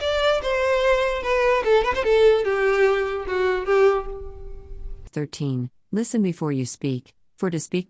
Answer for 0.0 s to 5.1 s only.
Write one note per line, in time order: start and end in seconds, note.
0.00 0.41 D5
0.42 1.22 C5
1.22 1.63 B4
1.64 1.84 A4
1.84 1.94 B4
1.94 2.03 C5
2.03 2.44 A4
2.44 3.26 G4
3.27 3.65 F#4
3.65 4.06 G4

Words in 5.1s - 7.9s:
13 Listen before you speak, for to speak